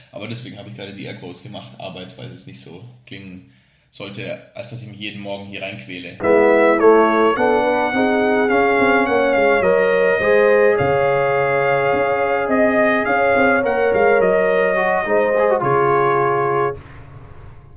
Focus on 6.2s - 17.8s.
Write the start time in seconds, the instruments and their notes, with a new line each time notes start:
6.20 tuba G#3, trombone B3, horn E4, trumpet E5
6.79 tuba A3, trombone A3, trumpet C#5
7.36 tuba B3, trombone D4, horn A4, trumpet F#5
7.63 horn B4
7.92 tuba C4, trombone D#4, horn G#4
8.48 trombone C#4, tuba C#4, trumpet F5
8.79 tuba C4
9.06 tuba A#3, horn C#5, trumpet F#5
9.34 tuba G#3, trumpet F5
9.60 tuba F#3, trombone A#4, trumpet D#5
10.18 tuba G#3, trombone G#4, horn C5
10.76 tuba C#3, horn C#5, trumpet F5
11.92 tuba C#4
12.47 tuba C4, horn D#5, trumpet D#5
13.05 tuba C#4, horn C#5, trumpet F5
13.35 tuba C4
13.62 tuba A#3, trombone A#4, trumpet F#5
13.93 tuba G#3, trumpet F5
14.20 tuba F#3, trumpet D#5
14.75 trombone F#4
15.04 tuba G#3, trombone D#4, horn C5
15.38 trombone G#4
15.50 trombone F#4
15.59 tuba C#3, trombone F4, horn G#4, trumpet C#5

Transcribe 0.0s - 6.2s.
Aber deswegen habe ich gerade die Airquotes gemacht, Arbeit, weil es nicht so klingen sollte, als dass ich mich jeden Morgen hier reinquäle.